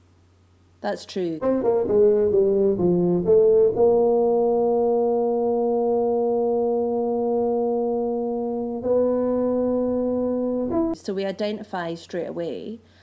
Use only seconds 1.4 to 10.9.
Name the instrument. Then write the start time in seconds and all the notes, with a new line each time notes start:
tuba
1.41 C4
1.63 A#3
1.87 G#3
2.31 G3
2.77 F3
3.25 A3
3.75 A#3
8.82 B3
10.70 E4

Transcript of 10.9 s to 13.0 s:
So we identify straight away.